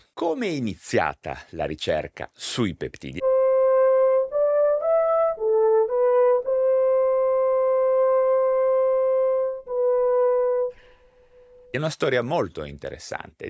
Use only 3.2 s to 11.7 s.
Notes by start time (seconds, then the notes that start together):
3.20 C5
4.31 D5
4.81 E5
5.37 A4
5.88 B4
6.44 C5
9.66 B4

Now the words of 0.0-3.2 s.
Come è iniziata la ricerca sui peptidi?